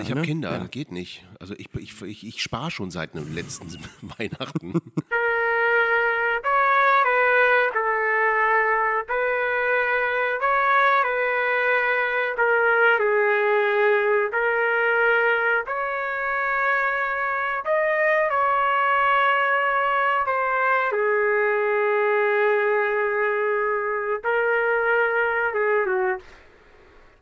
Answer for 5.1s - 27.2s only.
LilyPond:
\new Staff \with { instrumentName = "trumpet" } { \time 4/4 \tempo 4 = 91 ais'2 cis''4 b'4 | a'2 b'2 | cis''4 b'2 ais'4 | gis'2 ais'2 |
cis''2. dis''4 | cis''2. c''4 | gis'1~ | gis'4 ais'2 gis'8 fis'8 | }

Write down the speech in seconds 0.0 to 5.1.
kann, ich habe ne? Kinder, Ja. das geht nicht. Also ich, ich, ich, ich spare schon seit dem letzten Weihnachten